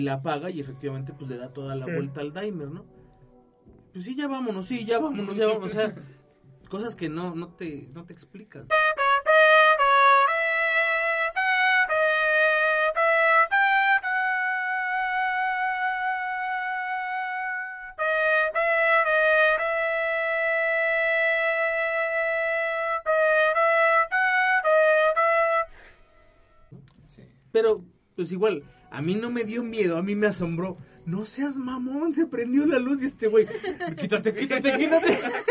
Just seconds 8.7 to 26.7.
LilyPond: \new Staff \with { instrumentName = "trumpet" } { \time 4/4 \tempo 4 = 113 dis''8 cis''8 dis''4 cis''4 e''4~ | e''4 fis''4 dis''2 | e''4 g''4 fis''2~ | fis''1~ |
fis''4. dis''4 e''4 dis''8~ | dis''8 e''2.~ e''8~ | e''2. dis''4 | e''4 fis''4 dis''4 e''4 | }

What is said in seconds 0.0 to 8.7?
la apaga y efectivamente pues le da toda la vuelta al dimer, ¿no? Pues sí, ya vámonos, sí, ya vámonos, ya vámonos. O sea, cosas que no, no, te, no te explicas,